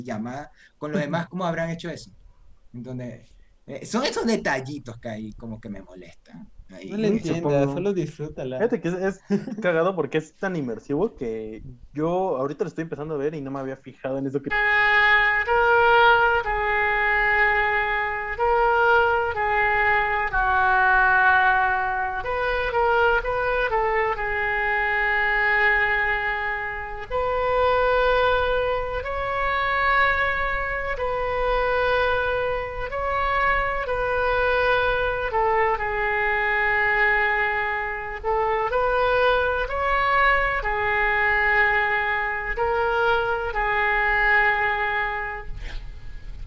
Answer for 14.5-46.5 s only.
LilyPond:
\new Staff \with { instrumentName = "oboe" } { \time 4/4 \tempo 4 = 62 gis'4 ais'4 gis'2 | ais'4 gis'4 fis'2 | b'8 ais'8 b'8 a'8 gis'2~ | gis'4 b'2 cis''4~ |
cis''4 b'2 cis''4 | b'4. a'8 gis'2~ | gis'8 a'8 b'4 cis''4 gis'4~ | gis'4 ais'4 gis'2 | }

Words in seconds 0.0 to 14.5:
llamada. Con los demás, ¿cómo habrán hecho eso? Entonces, eh, son esos detallitos que ahí como que me molestan. Ahí. No le entiendas, supongo. solo disfrútala. Fíjate que es, es cagado porque es tan inmersivo que yo ahorita lo estoy empezando a ver y no me había fijado en eso que